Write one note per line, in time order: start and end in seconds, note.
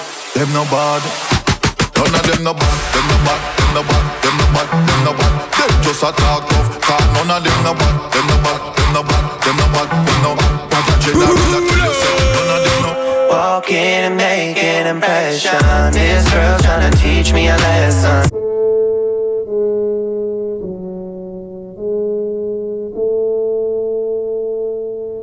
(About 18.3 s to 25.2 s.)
18.31 19.45 A3
19.45 20.61 G#3
20.61 21.76 F#3
21.76 22.92 G#3
22.95 25.23 A3